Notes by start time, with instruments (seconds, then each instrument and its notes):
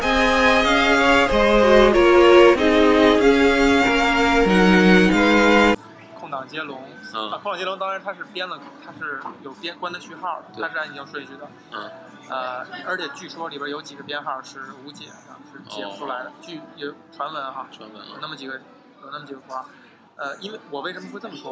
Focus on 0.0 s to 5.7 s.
0.00 cello C4, viola G#4, violin D#5 G#5
0.64 cello C#4, violin F5
0.98 violin C#5
1.27 cello G#3, violin C5 D#5
1.62 viola F#4
1.91 cello A#3, viola F4, violin A#4 C#5
2.54 cello C4, viola D#4, violin G#4 D#5
3.18 cello C#4, viola C#4, violin F5
3.83 cello A#3, violin A#4
4.45 cello F#3, viola D#4, violin F#5
5.11 cello G#3, violin B4 F5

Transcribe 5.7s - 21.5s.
空档接龙，嗯。啊，空档接龙当然它是编了，它是有编关的序号的，对它是按照顺序的，嗯。呃，而且据说里边有几个编号是无解的，是解不出来的，据有传闻哈，传闻啊有那么几个，有那么几个符号，呃，因为我为什么会这么说？